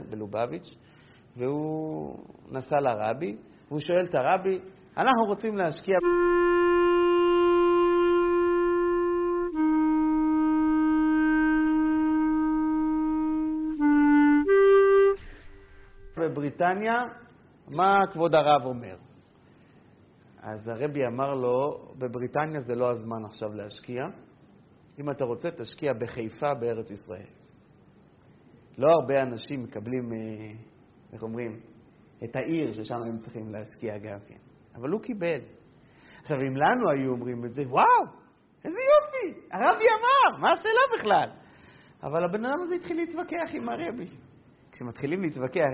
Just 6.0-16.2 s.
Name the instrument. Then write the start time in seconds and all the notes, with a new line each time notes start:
clarinet
6.00 F4
9.51 D#4
13.76 D4
14.44 G4